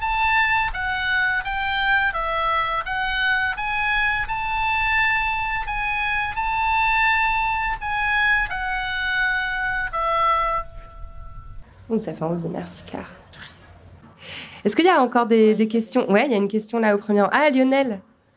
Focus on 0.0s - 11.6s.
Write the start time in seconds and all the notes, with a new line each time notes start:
0.00 A5
0.73 F#5
1.44 G5
2.13 E5
2.85 F#5
3.56 G#5
4.27 A5
5.66 G#5
6.35 A5
7.81 G#5
8.49 F#5
9.92 E5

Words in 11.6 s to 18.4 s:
Donc ça fait envie, merci Claire. Est-ce qu'il y a encore des, des questions? Ouais, il y a une question là au premier rang. Ah, Lionel